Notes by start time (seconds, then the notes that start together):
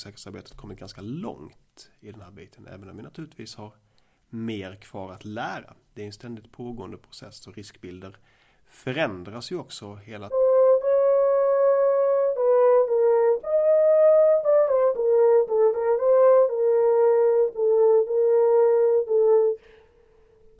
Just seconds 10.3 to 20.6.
10.30 C5
10.81 C#5
12.36 B4
12.87 A#4
13.43 D#5
14.44 D5
14.68 C5
14.95 A#4
15.47 A4
15.73 A#4
15.98 C5
16.49 A#4
17.55 A4
18.06 A#4
19.07 A4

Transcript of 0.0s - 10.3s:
säkerhetsarbetet kommit ganska långt i den här biten. Även om vi naturligtvis har mer kvar att lära. Det är en ständigt pågående process och riskbilder förändras ju också hela